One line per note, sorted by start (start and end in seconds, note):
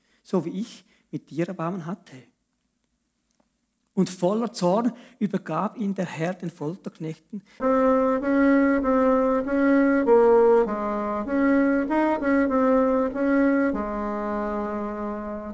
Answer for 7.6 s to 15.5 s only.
7.60 8.20 C4
8.20 8.82 C#4
8.82 9.43 C4
9.45 10.05 C#4
10.05 10.65 A#3
10.65 11.25 G#3
11.25 11.86 C#4
11.89 12.19 D#4
12.20 12.48 C#4
12.48 13.10 C4
13.14 13.73 C#4
13.73 15.53 G#3